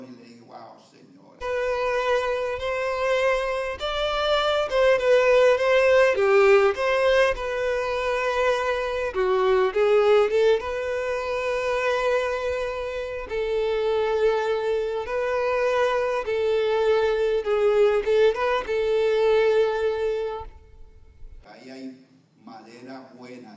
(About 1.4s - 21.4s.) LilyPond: \new Staff \with { instrumentName = "violin" } { \time 4/4 \tempo 4 = 101 b'2 c''2 | d''4. c''8 b'4 c''4 | g'4 c''4 b'2~ | b'4 fis'4 gis'4 a'8 b'8~ |
b'1 | a'2. b'4~ | b'4 a'2 gis'4 | a'8 b'8 a'2. | }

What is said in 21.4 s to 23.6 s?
ahí hay madera buena